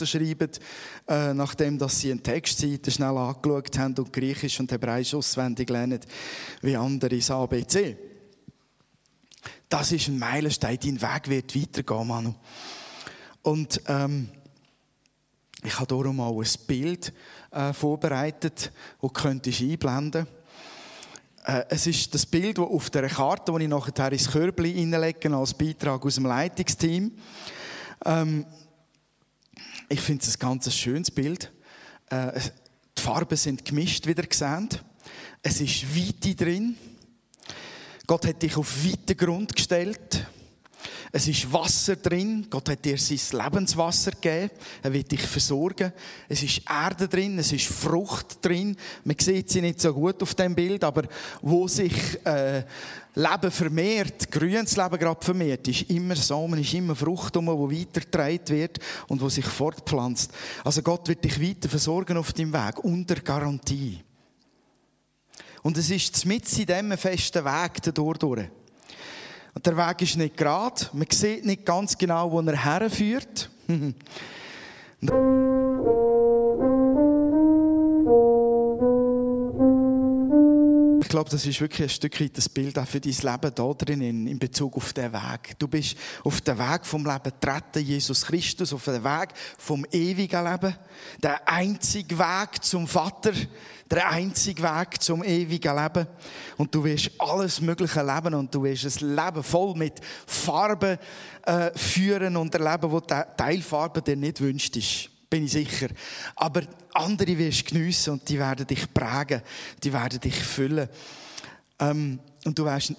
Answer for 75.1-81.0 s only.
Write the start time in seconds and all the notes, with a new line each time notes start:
75.10 C4
75.84 A#3
76.59 C4
76.95 D4
77.31 D#4
78.06 A#3
78.79 B3
79.58 C4
80.29 D4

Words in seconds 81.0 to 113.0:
ich glaube, das ist wirklich ein Stück weit das Bild auch für dein Leben da drin, in Bezug auf den Weg. Du bist auf den Weg vom Leben treten, Jesus Christus, auf den Weg vom ewigen Leben. Der einzige Weg zum Vater, der einzige Weg zum ewigen Leben. Und du wirst alles Mögliche leben und du wirst ein Leben voll mit Farben äh, führen und erleben, wo die Teilfarbe dir nicht wünscht ist bin ich sicher. Aber andere wirst du geniessen und die werden dich prägen, die werden dich füllen. Ähm, und du wirst,